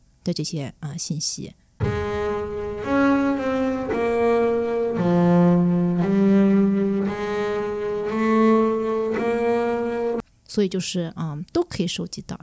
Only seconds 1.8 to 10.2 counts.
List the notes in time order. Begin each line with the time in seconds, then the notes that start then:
1.81 G#3
2.84 C#4
3.37 C4
3.92 A#3
4.97 F3
6.02 G3
7.07 G#3
8.10 A3
9.17 A#3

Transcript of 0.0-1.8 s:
的这些啊信息，